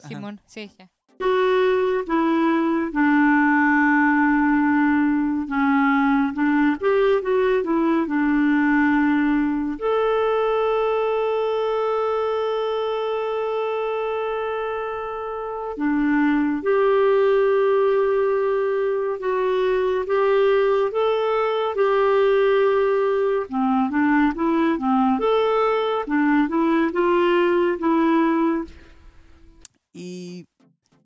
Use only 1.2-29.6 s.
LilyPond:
\new Staff \with { instrumentName = "clarinet" } { \time 4/4 \tempo 4 = 70 fis'4 e'4 d'2~ | d'4 cis'4 d'8 g'8 fis'8 e'8 | d'2 a'2~ | a'1~ |
a'4 d'4 g'2~ | g'4 fis'4 g'4 a'4 | g'2 c'8 d'8 e'8 c'8 | a'4 d'8 e'8 f'4 e'4 | }